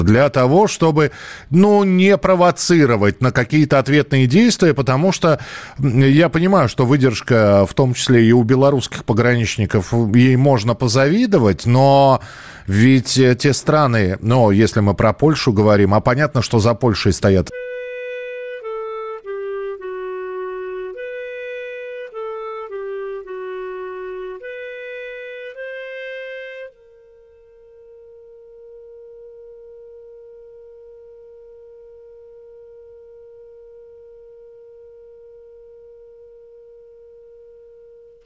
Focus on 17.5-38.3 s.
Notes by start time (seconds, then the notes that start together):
17.50 B4
18.62 A4
19.24 G4
19.78 F#4
20.94 B4
22.12 A4
22.69 G4
23.24 F#4
24.40 B4
25.55 C5
26.69 A#4